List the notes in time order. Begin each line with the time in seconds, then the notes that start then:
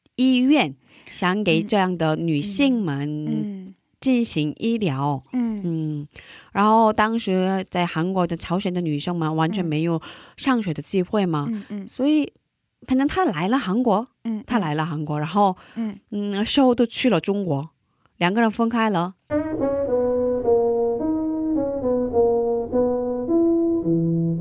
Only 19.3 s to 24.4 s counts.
19.30 D#4
19.60 C#4
19.87 B3
20.43 A#3
20.99 D#4
21.55 C#4
21.82 B3
22.13 A#3
22.72 B3
23.28 E4
23.82 E3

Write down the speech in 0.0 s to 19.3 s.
医院，想给这样的女性们嗯。进行医疗。嗯。嗯，然后当时在韩国的朝鲜的女生们完全没有上学的机会嘛，嗯嗯。所以反正她来了韩国，嗯，她来了韩国，然后嗯。嗯，秀都去了中国，两个人分开了。